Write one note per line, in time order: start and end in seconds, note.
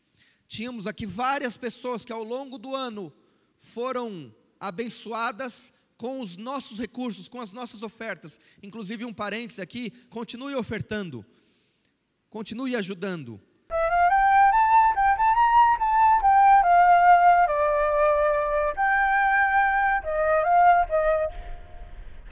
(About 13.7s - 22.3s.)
13.70 13.89 E5
13.89 14.09 F5
14.09 14.51 G5
14.51 14.94 A5
14.95 15.16 G5
15.17 15.34 A5
15.34 15.76 A#5
15.79 16.21 A5
16.21 16.63 G5
16.63 17.47 F5
17.47 18.73 D5
18.76 20.03 G5
20.03 20.43 D#5
20.43 20.86 F5
20.89 21.31 D#5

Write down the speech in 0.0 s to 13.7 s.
Tínhamos aqui várias pessoas que ao longo do ano foram abençoadas com os nossos recursos, com as nossas ofertas. Inclusive, um parênteses aqui: continue ofertando, continue ajudando.